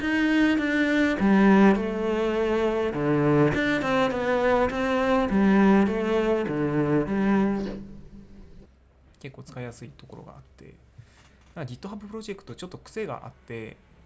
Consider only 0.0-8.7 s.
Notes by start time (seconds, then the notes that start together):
0.00 D#4
0.58 D4
1.19 G3
1.75 A3
2.93 D3
3.54 D4
3.81 C4
4.10 B3
4.70 C4
5.29 G3
5.86 A3
6.48 D3
7.06 G3